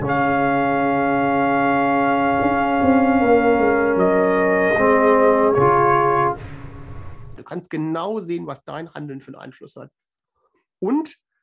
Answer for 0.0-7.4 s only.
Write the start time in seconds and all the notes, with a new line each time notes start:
0.00 C#3 C#4 G#4
0.07 F5
2.41 C#4
2.82 C4
3.19 A#3 A#4
3.58 G#3
3.96 F#3 D#5
4.76 G#3 C4 G#4
5.53 C#3 F4 C#5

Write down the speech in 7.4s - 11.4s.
Du kannst genau sehen, was dein Handeln für einen Einfluss hat. Und